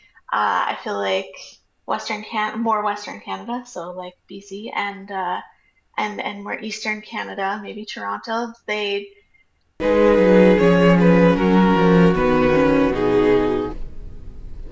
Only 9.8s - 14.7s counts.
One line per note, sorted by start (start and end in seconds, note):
9.80 10.18 G#3
9.80 10.58 D#4
9.80 11.36 G#4
9.80 10.58 B4
10.18 10.57 F#3
10.58 11.35 F3
10.58 12.14 C#4
10.58 10.97 C#5
11.00 11.36 B4
11.35 11.74 F#3
11.35 13.70 F#4
11.35 12.14 A#4
11.75 12.14 F3
12.14 12.88 D#3
12.14 12.53 B3
12.14 12.92 B4
12.53 12.92 C#4
12.88 13.66 B2
12.88 13.71 D#4
12.94 13.72 G#4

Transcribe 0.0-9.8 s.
uh, I feel like Western Can more Western Canada, so like BC and uh, and and more Eastern Canada, maybe Toronto, they